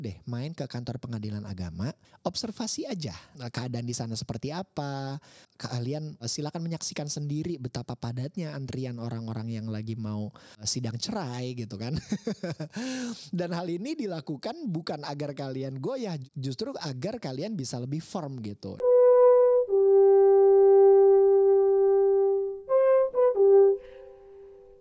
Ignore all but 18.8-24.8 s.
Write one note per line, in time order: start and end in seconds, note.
18.80 19.68 B4
19.68 22.67 G4
22.67 23.12 C5
23.13 23.35 B4
23.35 23.79 G4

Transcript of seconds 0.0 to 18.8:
deh main ke kantor pengadilan agama, observasi aja nah, keadaan di sana seperti apa. Kalian eh, silakan menyaksikan sendiri betapa padatnya antrian orang-orang yang lagi mau eh, sidang cerai gitu kan. Dan hal ini dilakukan bukan agar kalian goyah, justru agar kalian bisa lebih firm gitu.